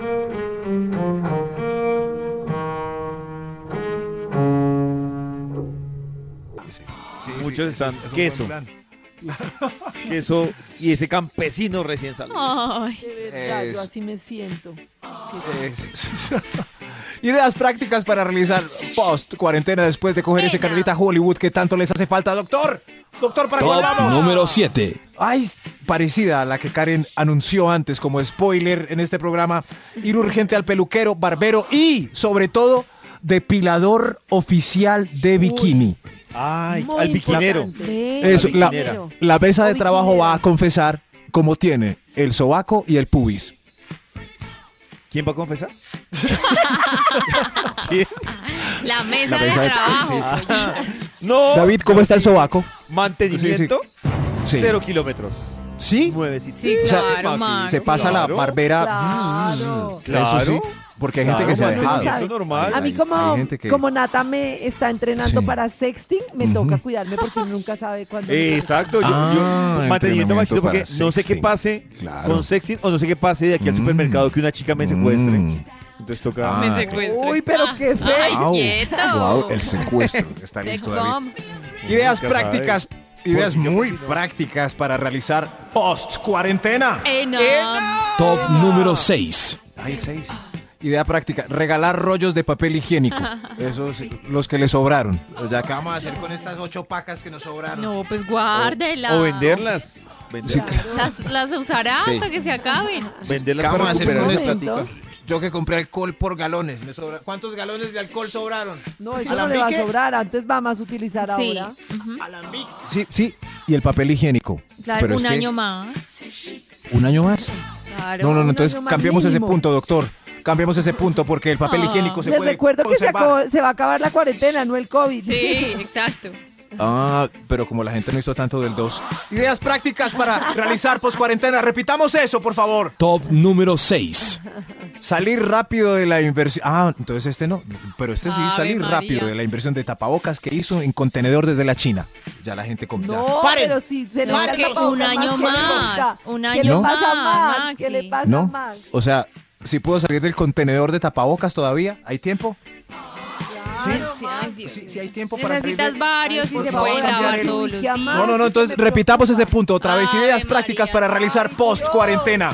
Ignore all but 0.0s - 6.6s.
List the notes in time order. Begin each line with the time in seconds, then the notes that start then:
0.00 A#3
0.32 G#3
0.63 G3
0.95 F3
1.28 D#3
1.57 A#3
2.48 D#3
3.73 G#3
4.33 C#3